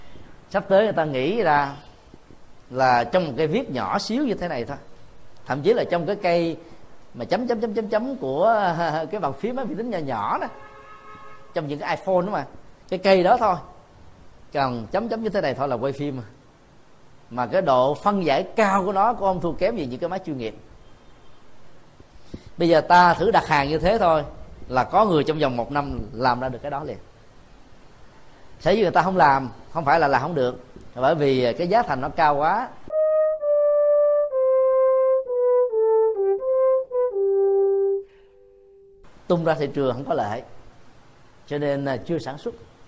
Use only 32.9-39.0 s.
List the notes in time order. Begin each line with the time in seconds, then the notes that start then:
32.90 D#5
33.39 D5
34.30 C5
35.26 B4
35.69 A4
36.15 G4
36.38 C5
36.90 B4
37.11 G4